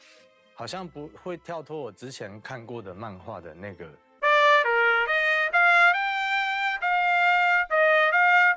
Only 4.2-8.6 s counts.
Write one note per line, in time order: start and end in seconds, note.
4.22 4.64 D5
4.64 5.06 A#4
5.06 5.50 D#5
5.52 5.93 F5
5.93 6.80 G5
6.81 7.68 F5
7.69 8.12 D#5
8.12 8.55 F5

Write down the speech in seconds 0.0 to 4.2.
好像不会跳脱我之前看过的漫画的那个